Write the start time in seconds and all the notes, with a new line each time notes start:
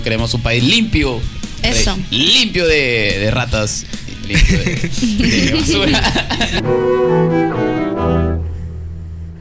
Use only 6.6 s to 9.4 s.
6.60 D#3 B3 F#4 B4
7.06 E3 A4
7.30 E4 G4
7.51 B2 A3 D#4 F#4
7.74 G3 E4
7.96 E2 B3